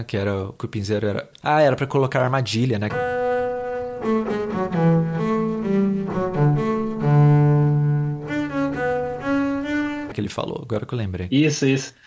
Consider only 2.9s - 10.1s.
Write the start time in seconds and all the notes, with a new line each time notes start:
2.90 B3
4.03 A3
4.29 G#3
4.53 F#3
4.73 E3
5.18 A3
5.63 G3
6.13 F#3
6.35 D3
6.56 A3
7.01 D3
8.28 D4
8.50 C#4
8.74 B3
9.20 C#4
9.63 D4